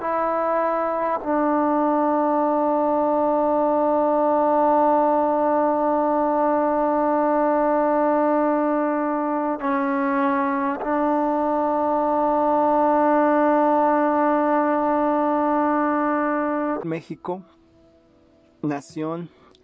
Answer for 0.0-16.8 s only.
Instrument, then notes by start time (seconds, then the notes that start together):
trombone
0.00 E4
1.23 D4
9.59 C#4
10.80 D4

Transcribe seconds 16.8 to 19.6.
México, nación,